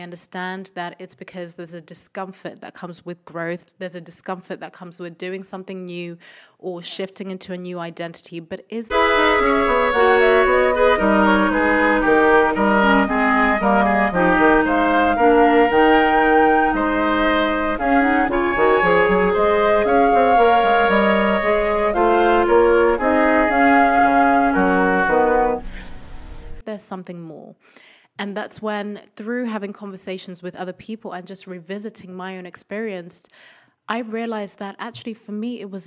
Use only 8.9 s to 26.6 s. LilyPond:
<<
  \new Staff \with { instrumentName = "flute" } { \time 4/4 \tempo 4 = 115 e''2 fis''8 e''8 dis''4~ | dis''8 cis''8 b'4 ais'4 dis''4~ | dis''2. f''4~ | f''4 g''2 dis''4~ |
dis''4 f''8 fis''8 gis''2 | dis''4 f''2 dis''4~ | dis''4 f''4 cis''4 dis''4 | f''2 ais'4 b'4 | }
  \new Staff \with { instrumentName = "oboe" } { \time 4/4 b'4 cis''2~ cis''8 b'8 | ais'4 gis'4 g'4 ais'4 | gis'4 ais'8 gis'8 g'4 c''4 | ais'2. c''4~ |
c''4 gis'4 cis''2 | c''4 cis''2.~ | cis''4 c''4 ais'4 gis'4~ | gis'2 fis'2 | }
  \new Staff \with { instrumentName = "clarinet" } { \time 4/4 gis'2 fis'4. gis'8 | dis'2.~ dis'8 cis'8 | c'4 ais4 dis'2 | d'4 dis'2.~ |
dis'4 cis'8 dis'8 f'8 fis'8 gis'4~ | gis'2 ais'2 | gis'4 f'2 dis'4 | cis'2. b4 | }
  \new Staff \with { instrumentName = "bassoon" } { \time 4/4 e'8 dis'8 cis'8 b8 ais4 b4 | g4 gis4 dis4 g4 | gis4 g4 f8 dis8 gis4 | ais4 dis2 gis4~ |
gis4 cis'4 cis8 dis8 f8 fis8 | gis4 cis'8 c'8 ais8 gis8 g4 | gis4 a4 ais4 c'4 | cis'4 cis4 fis4 dis4 | }
>>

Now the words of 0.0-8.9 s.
understand that it's because there's a discomfort that comes with growth, there's a discomfort that comes with doing something new or shifting into a new identity. But is